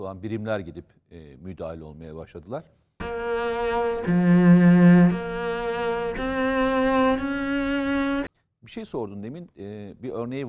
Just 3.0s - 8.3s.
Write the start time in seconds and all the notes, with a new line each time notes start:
3.00 A#3
4.07 F3
5.10 A#3
6.17 C4
7.18 C#4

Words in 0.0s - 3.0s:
olan birimler gidip e, müdahale olmaya başladılar.